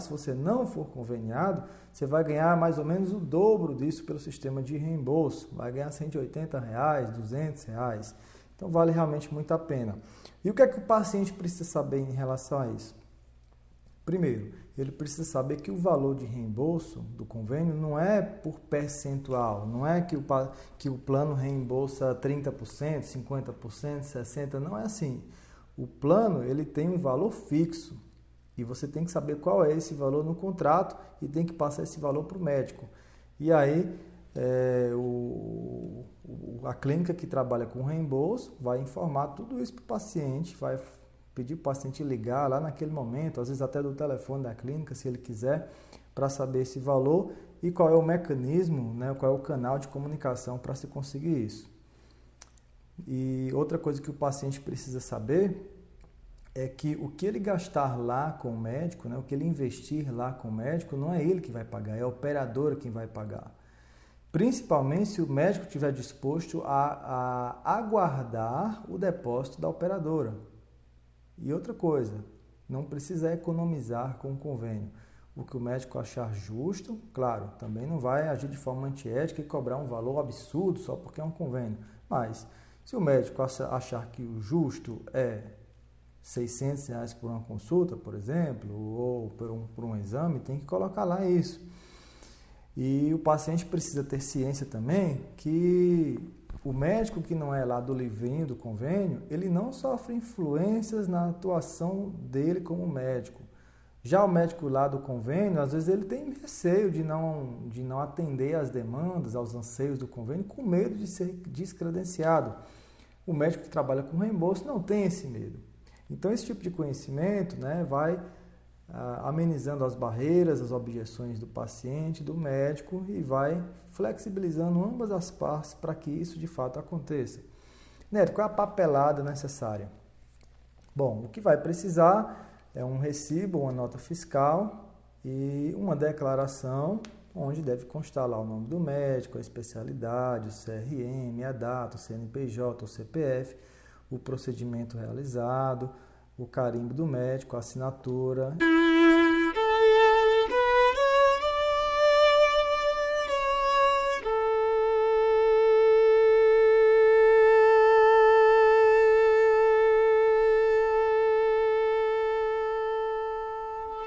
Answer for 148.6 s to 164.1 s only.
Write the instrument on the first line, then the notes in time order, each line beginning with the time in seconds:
violin
148.60 E4
149.54 A4
150.50 B4
150.95 C#5
151.40 D5
153.28 C#5
154.23 A4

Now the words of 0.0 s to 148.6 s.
se você não for conveniado, você vai ganhar mais ou menos o dobro disso pelo sistema de reembolso, vai ganhar 180 reais, 200 reais. Então vale realmente muito a pena. E o que é que o paciente precisa saber em relação a isso? Primeiro, ele precisa saber que o valor de reembolso do convênio não é por percentual, não é que o, que o plano reembolsa 30%, 50%, 60%, não é assim. O plano ele tem um valor fixo e você tem que saber qual é esse valor no contrato e tem que passar esse valor para o médico. E aí é, o, a clínica que trabalha com reembolso vai informar tudo isso para o paciente, vai pedir para o paciente ligar lá naquele momento, às vezes até do telefone da clínica, se ele quiser, para saber esse valor e qual é o mecanismo, né, qual é o canal de comunicação para se conseguir isso. E outra coisa que o paciente precisa saber é que o que ele gastar lá com o médico, né, o que ele investir lá com o médico, não é ele que vai pagar, é a operadora quem vai pagar. Principalmente se o médico estiver disposto a, a aguardar o depósito da operadora. E outra coisa, não precisa economizar com o convênio. O que o médico achar justo, claro, também não vai agir de forma antiética e cobrar um valor absurdo só porque é um convênio. Mas, se o médico achar que o justo é 600 reais por uma consulta, por exemplo, ou por um, por um exame, tem que colocar lá isso. E o paciente precisa ter ciência também que o médico que não é lá do livrinho do convênio, ele não sofre influências na atuação dele como médico. Já o médico lá do convênio, às vezes ele tem receio de não, de não atender às demandas, aos anseios do convênio, com medo de ser descredenciado. O médico que trabalha com reembolso não tem esse medo. Então, esse tipo de conhecimento né, vai amenizando as barreiras, as objeções do paciente, do médico e vai flexibilizando ambas as partes para que isso de fato aconteça. Neto, qual é a papelada necessária? Bom, o que vai precisar é um recibo, uma nota fiscal e uma declaração onde deve constar lá o nome do médico, a especialidade, o CRM, a data, o CNPJ, o CPF, o procedimento realizado, o carimbo do médico, a assinatura,